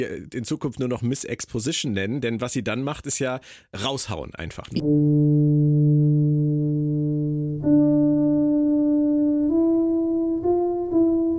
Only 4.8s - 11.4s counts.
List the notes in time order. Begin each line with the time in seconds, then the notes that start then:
4.80 D3
7.63 D4
9.48 E4
10.43 F4
10.91 E4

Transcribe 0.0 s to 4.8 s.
in Zukunft nur noch Miss Exposition nennen, denn was sie dann macht, ist ja raushauen einfach nur.